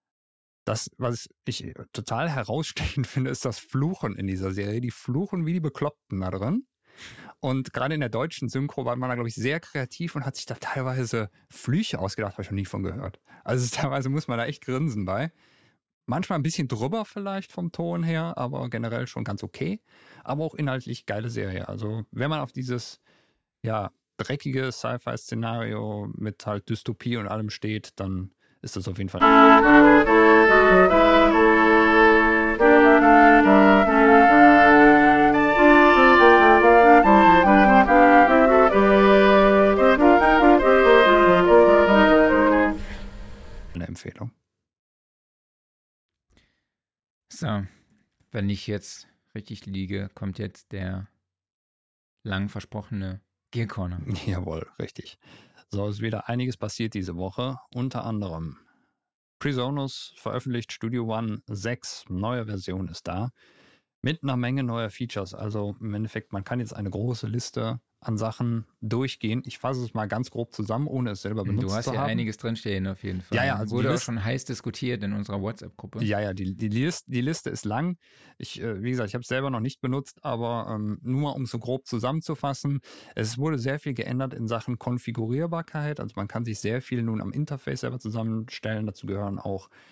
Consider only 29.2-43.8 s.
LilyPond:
<<
  \new Staff \with { instrumentName = "flute" } { \time 4/4 \tempo 4 = 142 a'4. b'8 cis''4 dis''4 | e''4 cis''2. | d''8 e''8 f''4 e''4. f''8~ | f''4 fis''4. a''4.~ |
a''8 g''4 f''4 a''4 g''8~ | g''8 f''4 e''4 d''4.~ | d''4 dis''8 f''8 g''8 f''8 dis''4~ | dis''4 d''4 dis''4 c''4 | }
  \new Staff \with { instrumentName = "oboe" } { \time 4/4 e'4 fis'8 gis'8 a'2 | b'4 a'2. | g'4 a'4 ais'4 a'4~ | a'2~ a'8 d''4.~ |
d''2~ d''8 c''4 b'8 | c''8 g'4. a'8 b'4.~ | b'4 c''8 ais'4. c''4~ | c''4 ais'2~ ais'8 gis'8 | }
  \new Staff \with { instrumentName = "clarinet" } { \time 4/4 cis'4 d'4 e'4 fis'4 | e'1 | d'2. cis'4 | d'2. f'4~ |
f'2 d'8 e'4 d'8 | c'8 d'4 e'8 fis'8 g'4.~ | g'4. f'8 dis'8 f'8 g'4 | f'2 dis'2 | }
  \new Staff \with { instrumentName = "bassoon" } { \time 4/4 a4 d4 a4 gis8 fis8 | gis4 a2. | ais4 a4 g4 a4 | d2. d'4 |
c'8 ais8 a8 ais4 g8 f8 g8~ | g8 b4 c'4 g4.~ | g4 c'8 d'8 dis'8 d'8 c'8 ais8 | gis8 f8 ais8 gis8 g8 dis8 gis4 | }
>>